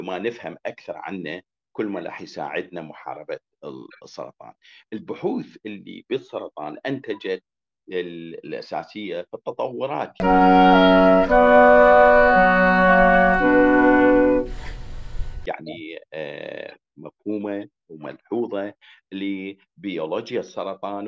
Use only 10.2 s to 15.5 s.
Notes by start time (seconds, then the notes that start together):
10.20 F#3 C#4 A#4 F#5
10.73 E5
11.26 B3 F#4 D5
12.30 F#3 C#5
12.84 A#3
13.39 B2 D4 B4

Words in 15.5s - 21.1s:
يعني آه، مفهومة وملحوظة لبيولوجيا السرطان